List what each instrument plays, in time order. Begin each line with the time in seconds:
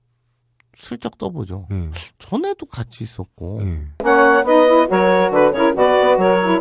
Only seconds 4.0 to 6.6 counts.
4.00 bassoon A#3, saxophone C#4 C#5, clarinet F#5
4.43 bassoon B3, saxophone D#4 B4, clarinet D#5
4.66 saxophone E4
4.86 bassoon F#3, saxophone F#4 A#4, clarinet C#5
5.30 bassoon D3, clarinet B4, saxophone B4
5.52 bassoon C#3, saxophone E4 A#4, clarinet C#5
5.73 bassoon B2, saxophone F#4 B4, clarinet D5
6.00 bassoon B3
6.17 bassoon F#3, saxophone A#4, clarinet C#5
6.42 saxophone E4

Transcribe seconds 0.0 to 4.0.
슬쩍 떠보죠. 예. 전에도 같이 있었고 예.